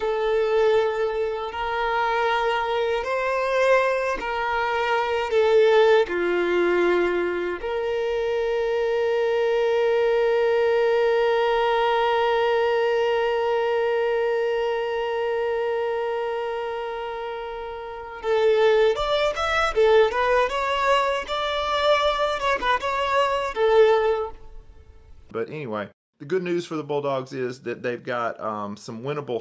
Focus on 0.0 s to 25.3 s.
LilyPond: \new Staff \with { instrumentName = "violin" } { \time 4/4 \tempo 4 = 79 a'2 ais'2 | c''4. ais'4. a'4 | f'2 ais'2~ | ais'1~ |
ais'1~ | ais'1 | a'4 d''8 e''8 a'8 b'8 cis''4 | d''4. cis''16 b'16 cis''4 a'4 | }